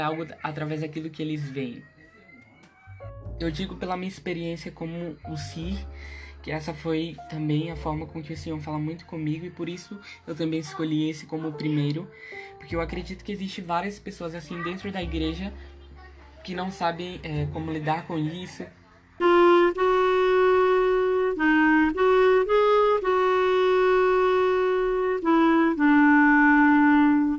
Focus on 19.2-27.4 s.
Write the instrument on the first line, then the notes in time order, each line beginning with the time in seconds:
clarinet
19.20 F4
19.75 F#4
21.36 D#4
21.94 F#4
22.45 G#4
23.01 F#4
25.21 E4
25.75 D4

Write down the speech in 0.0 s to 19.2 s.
algo através daquilo que eles veem. Eu digo pela minha experiência como o Sir, que essa foi também a forma com que o Senhor fala muito comigo e por isso eu também escolhi esse como o primeiro, porque eu acredito que existe várias pessoas assim dentro da igreja que não sabem é, como lidar com isso,